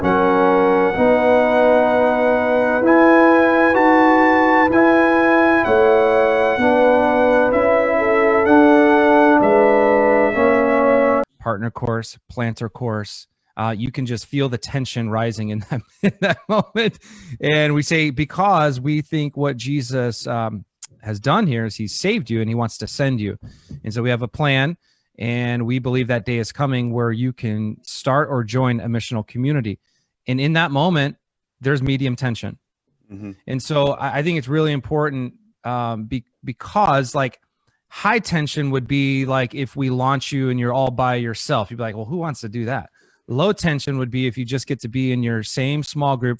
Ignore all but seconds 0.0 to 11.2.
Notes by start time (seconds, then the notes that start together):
0.00 F#3 C#4 A#4 F#5
0.94 B3 D#4 B4
2.81 E4 G#5
3.73 D#4 F#4 A5
4.69 E4 G#5
5.64 A3 C#5 F#5
6.57 B3 D4 B4
7.52 C#4 E4 E5
7.98 A4
8.45 D4 F#5
9.39 G#3 B4 E5
10.32 A#3 C#4 C#5